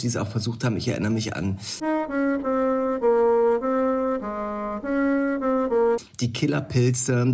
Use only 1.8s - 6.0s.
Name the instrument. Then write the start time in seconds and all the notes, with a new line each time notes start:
bassoon
1.80 D#4
2.08 C#4
2.42 C4
3.00 A#3
3.60 C4
4.21 G#3
4.82 C#4
5.40 C4
5.69 A#3